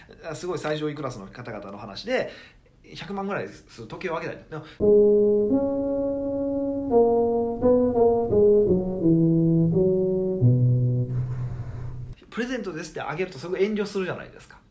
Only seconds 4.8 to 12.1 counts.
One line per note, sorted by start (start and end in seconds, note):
4.80 5.49 G#3
5.49 6.90 C#4
6.90 7.60 A#3
7.61 7.94 B3
7.94 8.29 A#3
8.30 8.66 G#3
8.68 9.01 F#3
9.01 9.71 E3
9.73 10.41 F#3
10.41 11.11 B2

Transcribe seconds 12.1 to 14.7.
プレゼントですってあげるとすごい遠慮するじゃないですか。